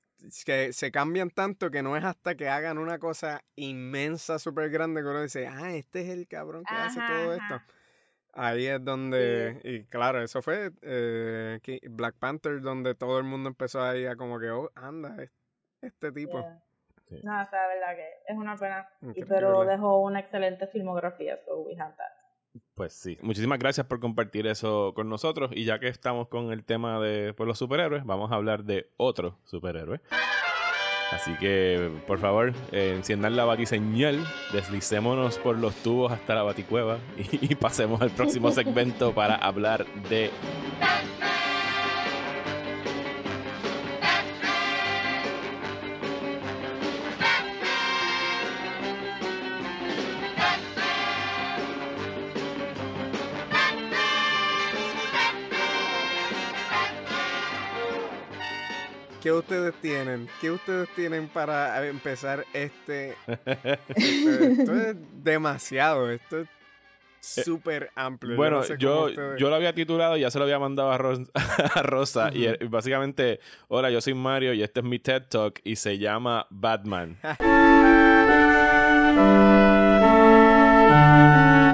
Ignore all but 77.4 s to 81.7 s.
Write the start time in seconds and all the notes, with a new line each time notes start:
77.40 C#4 E4 A4 A5
77.81 G5
78.26 D4 F#5
79.15 G3 B4 E5
80.00 A3 C#4 A4
80.87 D3 D4 F#5
81.32 C#4